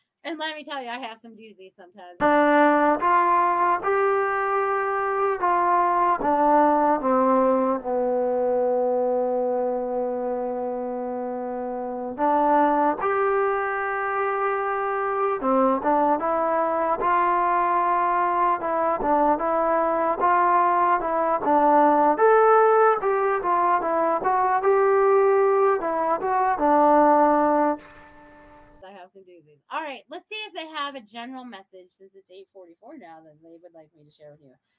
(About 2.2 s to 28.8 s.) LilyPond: \new Staff \with { instrumentName = "trombone" } { \time 4/4 \tempo 4 = 75 d'4 f'4 g'2 | f'4 d'4 c'4 b4~ | b1~ | b8 d'4 g'2~ g'8~ |
g'8 c'8 d'8 e'4 f'4.~ | f'8 e'8 d'8 e'4 f'4 e'8 | d'4 a'4 g'8 f'8 e'8 fis'8 | g'4. e'8 fis'8 d'4. | }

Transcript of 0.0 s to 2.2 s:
and let me tell you, I have some doozies sometimes.